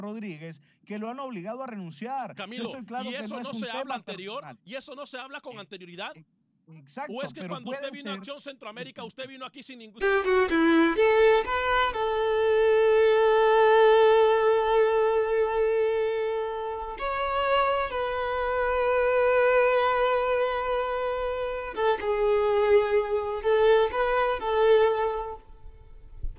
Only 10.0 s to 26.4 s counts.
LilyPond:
\new Staff \with { instrumentName = "violin" } { \time 4/4 \tempo 4 = 125 g'8 fis'8 e'4 a'4 b'4 | a'1~ | a'1~ | a'2~ a'8 cis''4.~ |
cis''8 b'2.~ b'8~ | b'1~ | b'8 a'8 gis'2. | a'4 b'4 a'2 | }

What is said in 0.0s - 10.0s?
Rodríguez que lo han obligado a renunciar. Yo Camilo, estoy claro ¿y eso es no, se habla anterior? personal. ¿Y eso no se habla con anterioridad? Exacto, ¿O es que cuando usted vino a Acción Centroamérica, usted vino aquí sin, ningún-